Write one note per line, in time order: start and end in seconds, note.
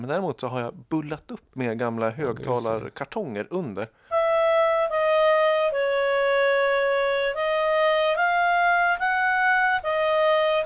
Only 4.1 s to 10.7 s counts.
4.10 4.89 E5
4.89 5.71 D#5
5.71 7.35 C#5
7.35 8.15 D#5
8.15 8.98 F5
8.98 9.80 F#5
9.83 10.65 D#5